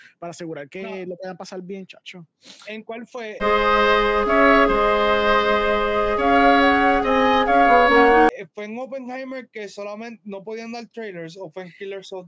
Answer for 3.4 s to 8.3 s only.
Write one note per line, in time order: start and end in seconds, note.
3.40 4.25 G#3
3.40 7.88 G#4
3.40 4.26 C5
3.40 4.24 D#5
4.25 4.68 C#4
4.25 4.68 C#5
4.25 4.69 E5
4.68 6.17 G#3
4.68 6.17 C5
4.68 6.20 D#5
6.17 7.03 C#4
6.17 7.02 C#5
6.17 6.60 F5
6.60 7.03 F#5
7.03 7.46 C4
7.03 7.46 D#5
7.03 7.46 G#5
7.46 7.67 C#4
7.46 8.29 C#5
7.46 7.89 F5
7.67 7.89 B3
7.88 8.29 A#3
7.88 8.09 C#4
7.88 8.29 F#5
8.11 8.29 D#4